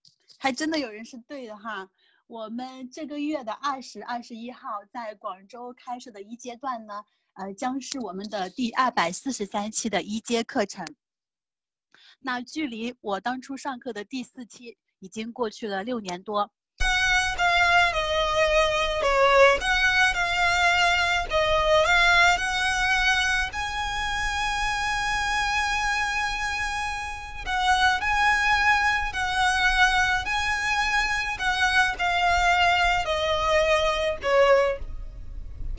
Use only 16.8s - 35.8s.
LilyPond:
\new Staff \with { instrumentName = "violin" } { \time 4/4 \tempo 4 = 107 fis''4 f''4 dis''2 | cis''4 fis''4 f''2 | dis''4 f''4 fis''2 | gis''1~ |
gis''2. fis''4 | gis''2 fis''2 | gis''2 fis''4 f''4~ | f''4 dis''2 cis''4 | }